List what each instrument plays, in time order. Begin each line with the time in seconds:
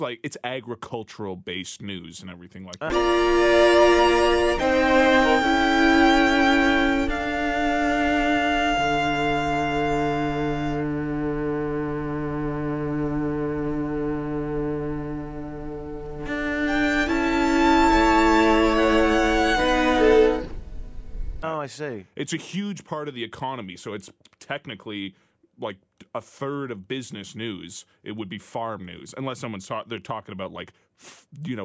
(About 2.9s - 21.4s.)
2.90 cello A#3, viola F4, violin D5 A#5
4.58 cello C4, viola D#4, violin C5 G5
5.22 violin A#4
5.41 cello C#4, viola E4, violin A4
7.07 cello D4, viola D4, violin F5
8.77 cello D3
10.84 violin F#5
16.26 cello D4
16.66 violin G5
17.06 cello C#4, viola E4, violin A5
17.90 cello A3, violin C#5
18.76 violin F#5
19.56 cello B3, viola D#4, violin B4
19.98 violin A4